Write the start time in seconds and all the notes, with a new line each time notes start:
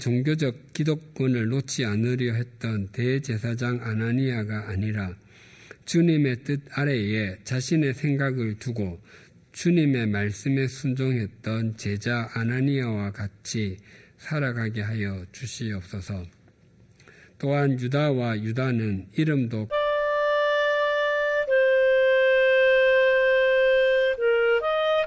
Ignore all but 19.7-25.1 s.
19.70 D5
21.47 C5
24.17 A#4
24.60 D#5